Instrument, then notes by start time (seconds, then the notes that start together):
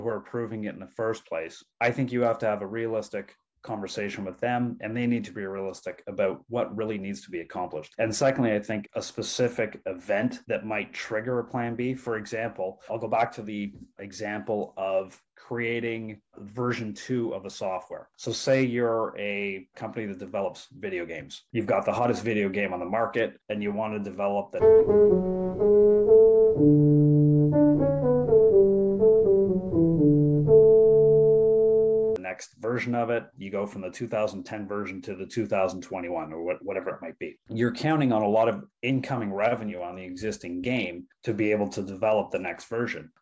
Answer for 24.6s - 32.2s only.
tuba
24.60 A3
24.87 G#3
25.09 F#3
25.58 G#3
26.06 A3
26.56 D3
27.52 D4
27.79 C#4
28.01 B3
28.27 A3
28.50 G3
28.99 A3
29.24 G3
29.47 F#3
29.72 E3
29.96 D3
30.46 A3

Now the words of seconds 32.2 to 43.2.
next version of it. You go from the 2010 version to the 2021 or whatever it might be. You're counting on a lot of incoming revenue on the existing game to be able to develop the next version.